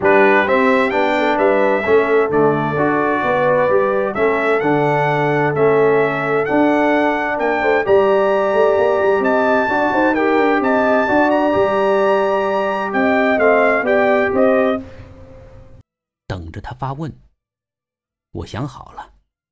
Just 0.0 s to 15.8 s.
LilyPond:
<<
  \new Staff \with { instrumentName = "trumpet" } { \time 4/4 \tempo 4 = 130 b'4 e''4 g''4 e''4~ | e''4 d''2.~ | d''4 e''4 fis''2 | e''2 fis''2 |
g''4 ais''2. | a''2 g''4 a''4~ | a''8 ais''2.~ ais''8 | g''4 f''4 g''4 dis''4 | }
  \new Staff \with { instrumentName = "horn" } { \time 4/4 g'2~ g'8 a'8 b'4 | a'2. b'4~ | b'4 a'2.~ | a'1 |
ais'8 c''8 d''2. | dis''4 d''8 c''8 ais'4 dis''4 | d''1 | dis''2 d''4 c''4 | }
  \new Staff \with { instrumentName = "trombone" } { \time 4/4 d'4 c'4 d'2 | cis'4 a4 fis'2 | g'4 cis'4 d'2 | cis'2 d'2~ |
d'4 g'2.~ | g'4 fis'4 g'2 | fis'4 g'2.~ | g'4 c'4 g'2 | }
  \new Staff \with { instrumentName = "tuba" } { \time 4/4 g4 c'4 b4 g4 | a4 d4 d'4 b4 | g4 a4 d2 | a2 d'2 |
ais8 a8 g4. a8 ais8 g8 | c'4 d'8 dis'4 d'8 c'4 | d'4 g2. | c'4 a4 b4 c'4 | }
>>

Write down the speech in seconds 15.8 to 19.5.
等着他发问。我想好了，